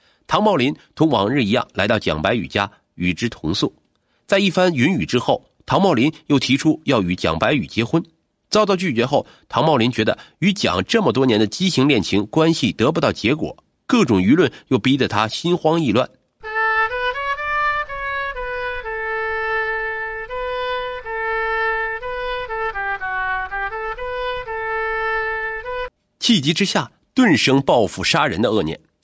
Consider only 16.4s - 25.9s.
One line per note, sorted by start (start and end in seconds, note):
16.43 16.89 A4
16.89 17.13 B4
17.13 17.36 C#5
17.36 17.85 D5
17.88 18.34 C#5
18.34 18.83 B4
18.83 20.28 A4
20.28 21.01 B4
21.04 22.01 A4
22.01 22.48 B4
22.48 22.73 A4
22.73 22.97 G4
23.00 23.48 F#4
23.50 23.70 G4
23.70 23.95 A4
23.97 24.45 B4
24.46 25.63 A4
25.63 25.88 B4